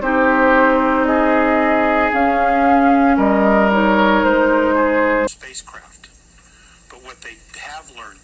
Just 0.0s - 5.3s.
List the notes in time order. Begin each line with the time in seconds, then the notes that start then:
0.00 C4 D#4 G4 C5
1.05 G#4 D#5
2.12 C#4 F5
3.16 G3 A#4 D#5
3.70 D#4 C#5
4.23 G#3 C5
4.75 G#4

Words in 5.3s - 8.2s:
spacecraft. But what they have learned